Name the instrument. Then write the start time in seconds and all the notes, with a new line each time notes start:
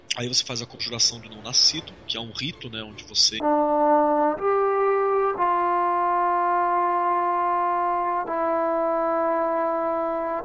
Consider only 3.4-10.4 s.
trombone
3.40 D4
4.37 G4
5.37 F4
8.26 E4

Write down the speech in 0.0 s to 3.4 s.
Aí você faz a conjuração do não nascido, que é um rito, né, onde você